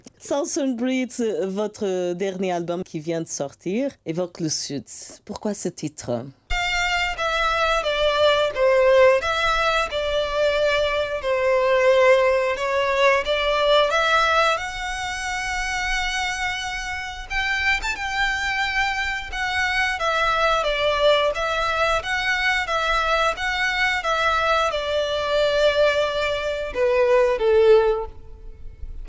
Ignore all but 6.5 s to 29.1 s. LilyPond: \new Staff \with { instrumentName = "violin" } { \time 4/4 \tempo 4 = 89 f''4 e''4 d''4 c''4 | e''4 d''2 c''4~ | c''4 cis''4 d''4 e''4 | fis''1 |
g''8. a''16 g''2 fis''4 | e''4 d''4 e''4 fis''4 | e''4 fis''4 e''4 d''4~ | d''2 b'4 a'4 | }